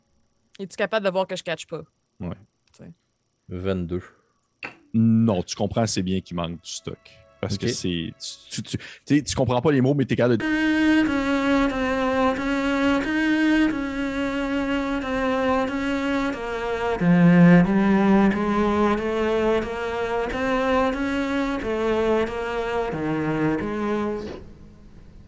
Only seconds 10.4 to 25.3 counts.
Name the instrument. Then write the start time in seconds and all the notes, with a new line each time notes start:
cello
10.40 D#4
11.06 C#4
11.70 C4
12.36 C#4
13.04 D#4
13.70 C#4
15.02 C4
15.68 C#4
16.33 A#3
16.99 F3
17.65 G3
18.33 G#3
18.98 A3
19.62 A#3
20.33 C4
20.93 C#4
21.62 A3
22.27 A#3
22.92 D#3
23.60 G#3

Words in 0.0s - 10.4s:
Es-tu capable de voir que je catch pas? 22. Non, tu comprends assez bien qu'il manque du stock. Parce que c'est. Tu, tu, tu, tu sais, tu comprends pas les mots, mais tu es capable de